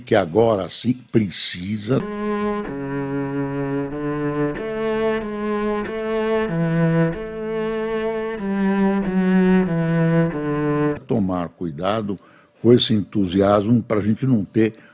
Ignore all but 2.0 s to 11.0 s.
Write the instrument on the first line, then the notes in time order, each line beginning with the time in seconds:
cello
2.00 G#3
2.67 C#3
3.91 D3
4.57 A3
5.21 G#3
5.86 A3
6.49 E3
7.14 A3
8.38 G3
9.06 F#3
9.67 E3
10.32 D3